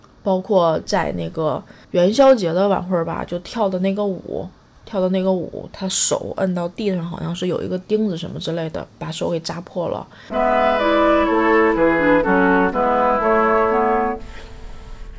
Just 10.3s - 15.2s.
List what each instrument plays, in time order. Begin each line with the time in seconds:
10.30 bassoon G#3, clarinet B3, oboe B4, flute E5
10.79 clarinet E4, flute D5
11.24 bassoon A3, oboe A4, flute C#5
11.75 bassoon E3, oboe G#4, flute B4
11.97 clarinet D4
12.22 bassoon F#3, clarinet C#4, oboe F#4, flute A4
12.70 bassoon G#3, clarinet B3, oboe E4, flute B4
13.19 bassoon A3, clarinet A3, flute C#5
13.69 clarinet B3